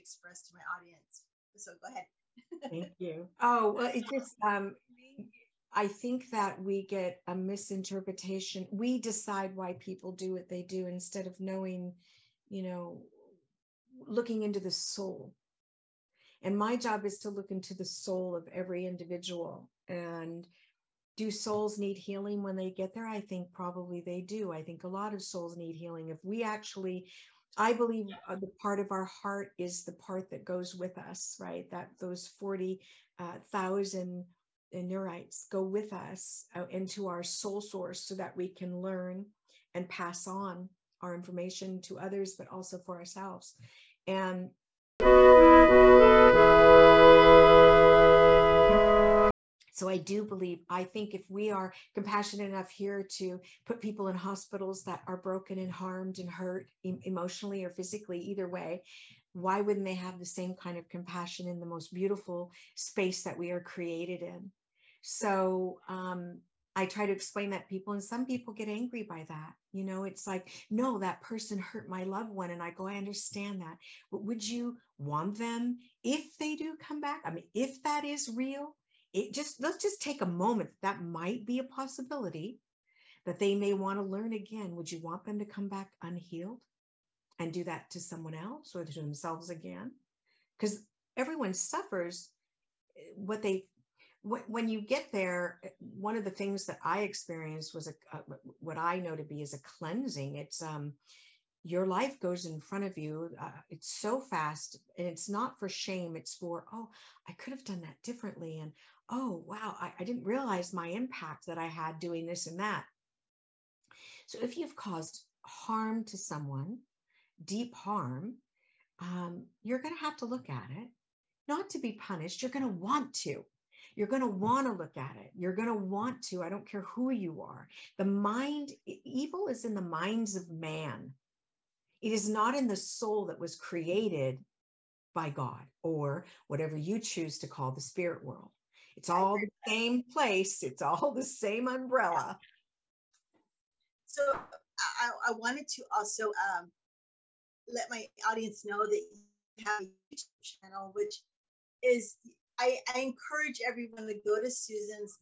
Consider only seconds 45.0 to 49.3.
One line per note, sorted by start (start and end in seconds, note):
45.00 45.67 B3
45.00 45.35 F#4
45.00 49.31 B4
45.00 46.32 D#5
45.35 45.67 E4
45.67 46.32 B2
45.67 45.98 F#4
45.98 46.31 A4
46.32 48.65 E3
46.32 49.31 G#4
46.32 49.31 E5
48.68 49.31 G#3